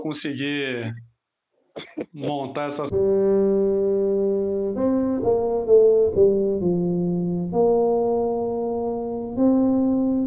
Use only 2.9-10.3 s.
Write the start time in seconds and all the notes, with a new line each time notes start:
2.90 G3
4.75 C4
5.23 A#3
5.66 A3
6.15 G3
6.60 F3
7.52 A#3
9.36 C4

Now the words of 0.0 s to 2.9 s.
conseguir montar essa